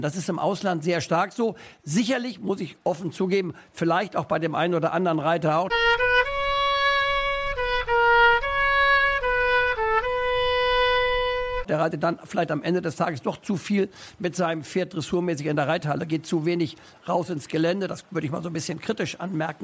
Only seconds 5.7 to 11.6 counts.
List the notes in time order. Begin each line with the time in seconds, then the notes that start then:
5.70 A#4
5.98 B4
6.24 C#5
7.56 B4
7.87 A#4
8.41 C#5
9.21 B4
9.77 A4
10.01 B4